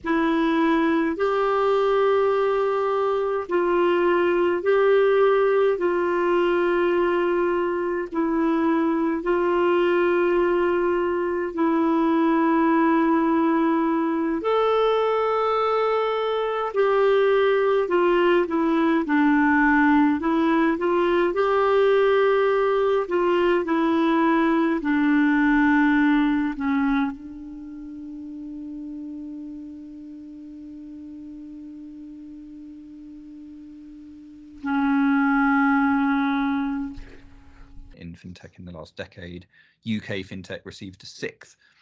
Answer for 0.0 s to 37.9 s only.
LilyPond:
\new Staff \with { instrumentName = "clarinet" } { \time 4/4 \tempo 4 = 52 e'4 g'2 f'4 | g'4 f'2 e'4 | f'2 e'2~ | e'8 a'2 g'4 f'8 |
e'8 d'4 e'8 f'8 g'4. | f'8 e'4 d'4. cis'8 d'8~ | d'1~ | d'2 cis'2 | }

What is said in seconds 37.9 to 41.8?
in fintech in the last decade. UK fintech received a sixth